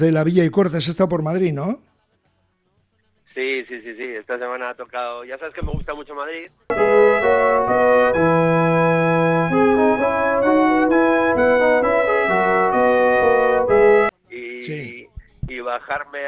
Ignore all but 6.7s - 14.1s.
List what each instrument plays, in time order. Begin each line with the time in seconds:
6.70 tuba G#3, horn B4, trumpet E5
6.76 trombone G#4
7.20 tuba A#3, trombone F#4, horn C#5
7.67 tuba B3, horn B4, trumpet D#5
8.12 tuba E3, trombone E4, trumpet G#5
9.49 tuba C4, trombone G#4, horn G#4
9.76 trombone D#4
9.96 tuba C#4, trombone E4, horn C#5
10.41 tuba D#4, trombone F#4, trumpet F#5
10.68 horn B4
10.87 tuba E4, trombone E4, trumpet G#5
11.35 tuba B3, trumpet F#5
11.60 trombone D#4
11.81 tuba C#4, trombone E4, trumpet E5
12.06 trombone G#4
12.27 tuba F#3, trombone F#4, horn A#4
12.71 tuba B3, horn B4, trumpet D#5
13.20 tuba A#3
13.67 tuba G#3, trombone G#4, trumpet E5